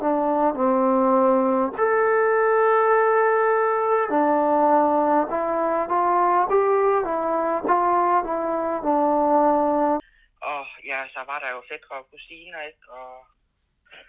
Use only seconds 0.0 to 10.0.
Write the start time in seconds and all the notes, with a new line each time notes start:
0.00 D4
0.54 C4
1.77 A4
4.09 D4
5.29 E4
5.88 F4
6.49 G4
7.04 E4
7.67 F4
8.24 E4
8.82 D4